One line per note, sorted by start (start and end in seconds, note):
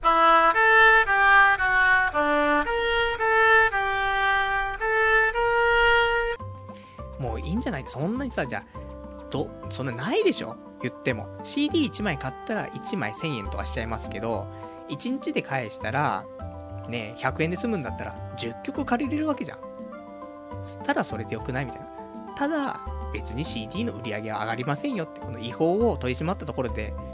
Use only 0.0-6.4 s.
0.03 0.54 E4
0.54 1.05 A4
1.05 1.57 G4
1.57 2.10 F#4
2.13 2.65 D4
2.65 3.18 A#4
3.19 3.71 A4
3.71 4.77 G4
4.80 5.33 A4
5.33 6.36 A#4